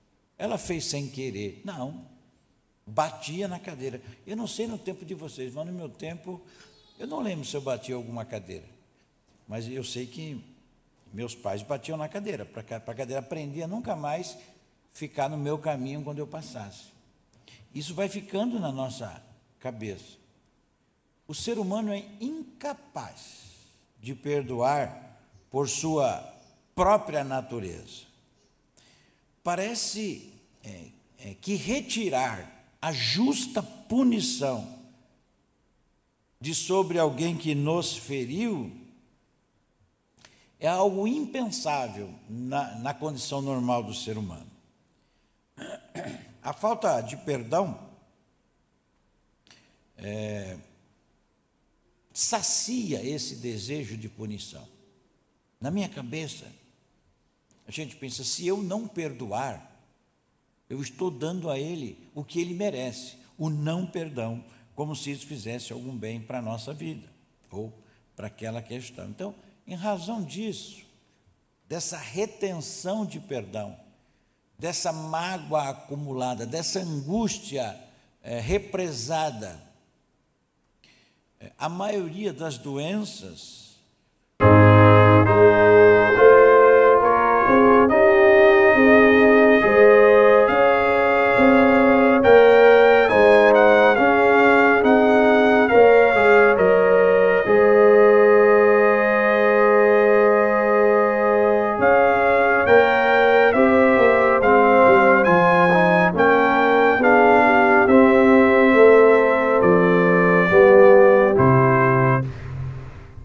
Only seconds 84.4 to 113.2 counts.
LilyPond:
<<
  \new Staff \with { instrumentName = "trumpet" } { \time 4/4 \tempo 4 = 69 gis'4 c''2 cis''4 | dis''2. f''4~ | f''4 g''4 gis''8 fis''8 f''4 | fis''4 f''4 dis''2~ |
dis''1 | f''4 g''4 e''4 f''4 | gis''4 g''4 f''4 e''4~ | e''4 d''2 c''4 | }
  \new Staff \with { instrumentName = "horn" } { \time 4/4 dis'4 gis'4 c''4 ais'8 gis'8 | g'4 gis'4 c''4 cis''4~ | cis''2 c''4 gis'4~ | gis'4 cis''2 c''4~ |
c''1 | cis''2 c''2~ | c''4 ais'4 gis'8 g'4. | a'2 g'2 | }
  \new Staff \with { instrumentName = "trombone" } { \time 4/4 c'4 dis'4 f'2 | dis'2 gis'2~ | gis'4 ais'4 dis'4 cis'4 | dis'4 ais'8 gis'8 ais'4 gis'4~ |
gis'1~ | gis'4 ais'4 g'4 c'4 | f'8 dis'8 cis'4 d'4 c'4~ | c'2 b4 e'4 | }
  \new Staff \with { instrumentName = "tuba" } { \time 4/4 gis,4 gis4 a4 ais8 c'8 | cis'4 c'4 gis4 cis'4 | c'4 ais4 gis4 cis'4 | c'4 ais8 gis8 fis4 gis4~ |
gis1 | cis'4 ais4 c'8 ais8 gis8 g8 | f4 ais4 b4 c'4 | a4 f4 g4 c4 | }
>>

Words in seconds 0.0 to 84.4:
ela fez sem querer. Não, batia na cadeira. Eu não sei no tempo de vocês, mas no meu tempo, eu não lembro se eu bati alguma cadeira. Mas eu sei que meus pais batiam na cadeira, para a cadeira aprender a nunca mais ficar no meu caminho quando eu passasse. Isso vai ficando na nossa cabeça. O ser humano é incapaz de perdoar por sua própria natureza. Parece é, é, que retirar a justa punição de sobre alguém que nos feriu é algo impensável na, na condição normal do ser humano. A falta de perdão é, sacia esse desejo de punição. Na minha cabeça, a gente pensa: se eu não perdoar, eu estou dando a ele o que ele merece, o não perdão, como se isso fizesse algum bem para a nossa vida ou para aquela questão. Então, em razão disso, dessa retenção de perdão, dessa mágoa acumulada, dessa angústia é, represada, é, a maioria das doenças